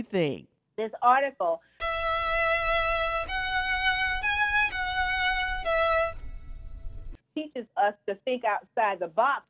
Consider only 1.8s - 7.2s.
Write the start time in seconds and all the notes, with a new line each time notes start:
1.80 E5
3.28 F#5
4.22 G#5
4.71 F#5
5.64 E5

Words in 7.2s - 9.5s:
teaches us to think outside the box